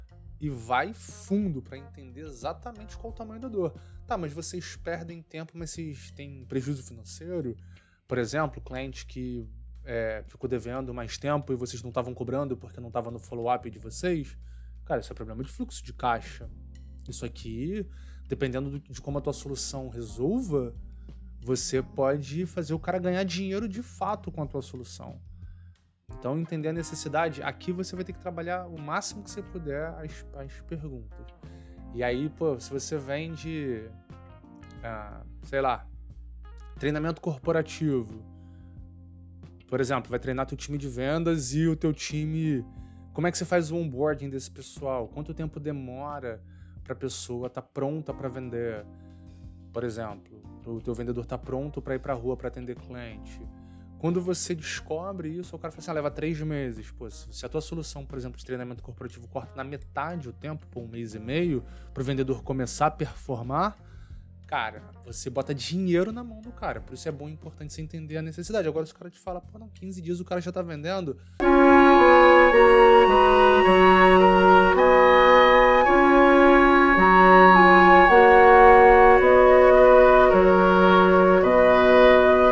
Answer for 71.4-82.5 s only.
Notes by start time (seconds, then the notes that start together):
71.40 C#4 F4 C#5 G#5
71.97 B3
72.51 A#3 F#4 A#5
73.07 G#3 B4
73.63 F#3 C#5
74.19 A#4
74.73 B3 D#5 G#5
75.84 C#4 F4 C#5
76.94 F#3 F#4 A#5
77.52 F4 G#5
78.08 A#3 F#4 F#5
79.19 B3 D#5
79.75 B4
80.29 F#3 A#4 C#5
81.42 B2 B4 D#5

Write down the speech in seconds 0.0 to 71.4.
e vai fundo para entender exatamente qual o tamanho da dor. Tá, mas vocês perdem tempo, mas vocês têm prejuízo financeiro? Por exemplo, cliente que é, ficou devendo mais tempo e vocês não estavam cobrando porque não estava no follow-up de vocês, cara, isso é problema de fluxo de caixa. Isso aqui, dependendo de como a tua solução resolva, você pode fazer o cara ganhar dinheiro de fato com a tua solução. Então, entender a necessidade, aqui você vai ter que trabalhar o máximo que você puder as, as perguntas. E aí, pô, se você vende, ah, sei lá, treinamento corporativo, por exemplo, vai treinar teu time de vendas e o teu time. Como é que você faz o onboarding desse pessoal? Quanto tempo demora para a pessoa estar tá pronta para vender? Por exemplo, o teu vendedor tá pronto para ir para a rua para atender cliente. Quando você descobre isso, o cara fala assim, ah, leva três meses. Pô, se a tua solução, por exemplo, de treinamento corporativo corta na metade o tempo, por um mês e meio, para o vendedor começar a performar, cara, você bota dinheiro na mão do cara. Por isso é bom e importante você entender a necessidade. Agora, se o cara te fala, pô, não, 15 dias o cara já tá vendendo,